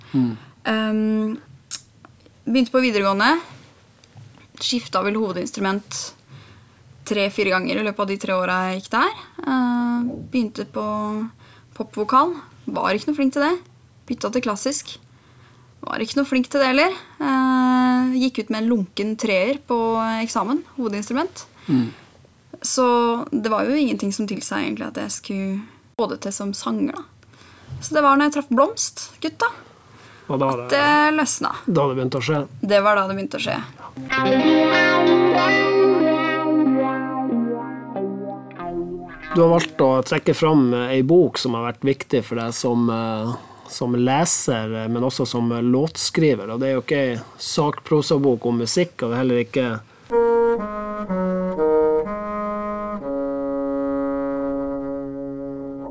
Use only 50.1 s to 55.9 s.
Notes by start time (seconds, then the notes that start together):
50.10 A#3
50.57 G#3
51.07 F#3
51.55 D#3
52.04 G#3
52.99 C#3